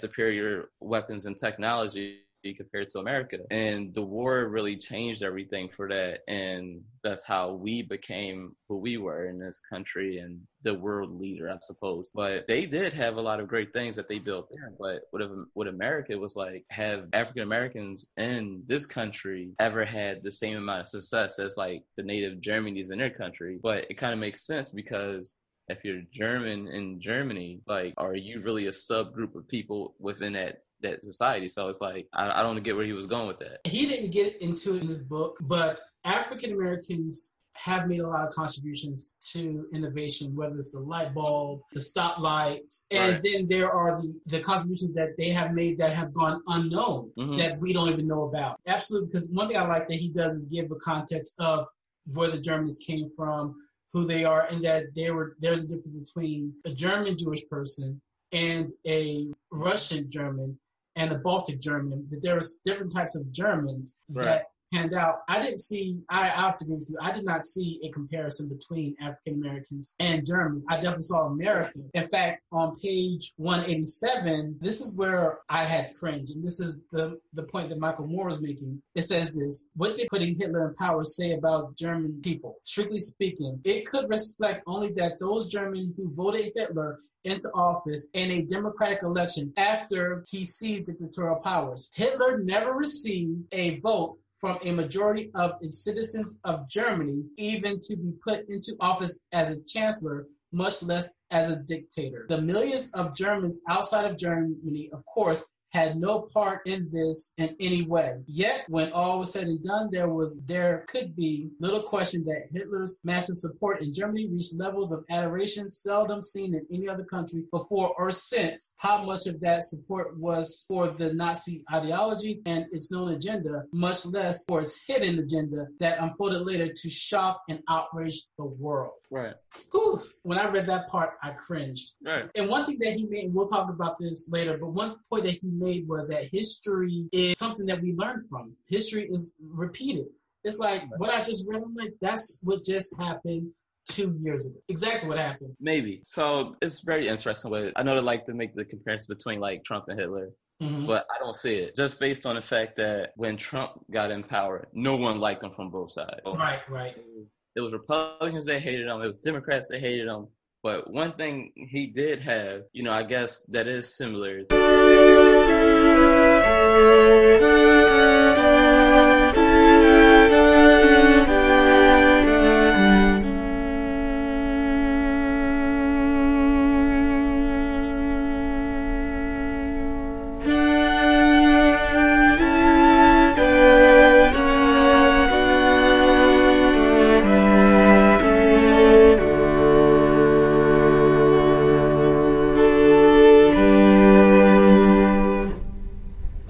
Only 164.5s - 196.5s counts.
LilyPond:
<<
  \new Staff \with { instrumentName = "violin" } { \time 4/4 \tempo 4 = 62 d''4 e''2 fis''4 | g''4 a''8 g''8 fis''4 g''4 | fis''4 e''2.~ | e''1~ |
e''8 fis''4. g''8 a''4 g''8~ | g''8 fis''2. e''8~ | e''4 d''2.~ | d''4 a'4 b'2 | }
  \new Staff \with { instrumentName = "violin" } { \time 4/4 a'4. b'8 cis''4 d''4~ | d''4 a'2 g'4 | a'1~ | a'1~ |
a'2.~ a'8 b'8~ | b'8 cis''4 fis'2 b'8~ | b'8 a'4 fis'2~ fis'8~ | fis'2 g'2 | }
  \new Staff \with { instrumentName = "viola" } { \time 4/4 fis'4 e'4 a'2 | d'4 e'4 d'8 cis'8 d'4~ | d'4 cis'2.~ | cis'1~ |
cis'8 d'2 e'4 d'8~ | d'8 cis'4 d'2~ d'8~ | d'8 cis'4 a2~ a8~ | a4 d'2. | }
  \new Staff \with { instrumentName = "cello" } { \time 4/4 d'4 cis'4 a4 d'8 cis'8 | b4 cis'4 d'4 b4 | a8 g8 a2.~ | a1~ |
a8 d'2 cis'4 b8~ | b8 ais4 b4. a8 g8~ | g8 a4 d2~ d8~ | d2 g2 | }
>>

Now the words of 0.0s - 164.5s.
superior weapons and technology compared to America. And the war really changed everything for that. And that's how we became who we were in this country and the world leader, I suppose. But they did have a lot of great things that they built there. But with, what America, was like, have African Americans in this country ever had the same amount of success as like the native Germans in their country? But it kind of makes sense because if you're German in Germany, like, are you really a subgroup of people within that that society. So it's like I, I don't get where he was going with that. He didn't get into it in this book, but African Americans have made a lot of contributions to innovation, whether it's the light bulb, the stoplight, and right. then there are the, the contributions that they have made that have gone unknown mm-hmm. that we don't even know about. Absolutely, because one thing I like that he does is give a context of where the Germans came from, who they are, and that there were there's a difference between a German Jewish person and a Russian German and the Baltic German, that there was different types of Germans right. that hand out. I didn't see, I, I have to agree with you, I did not see a comparison between African Americans and Germans. I definitely saw America. In fact, on page 187, this is where I had cringe. And this is the, the point that Michael Moore was making. It says this What did putting Hitler in power say about German people? Strictly speaking, it could reflect only that those Germans who voted Hitler into office in a democratic election after he seized dictatorial powers. Hitler never received a vote from a majority of its citizens of Germany, even to be put into office as a chancellor, much less as a dictator. The millions of Germans outside of Germany, of course, had no part in this in any way. Yet, when all was said and done, there was there could be little question that Hitler's massive support in Germany reached levels of adoration seldom seen in any other country before or since. How much of that support was for the Nazi ideology and its known agenda, much less for its hidden agenda that unfolded later to shock and outrage the world. Right. Whew. When I read that part, I cringed. Right. And one thing that he made, and we'll talk about this later, but one point that he made was that history is something that we learn from. History is repeated. It's like what I just read. I'm like, that's what just happened two years ago. Exactly what happened. Maybe. So it's very interesting. Way I know they like to make the comparison between like Trump and Hitler. Mm-hmm. But I don't see it just based on the fact that when Trump got in power, no one liked him from both sides. Right, right. It was Republicans that hated him. It was Democrats that hated him. But one thing he did have, you know, I guess that is similar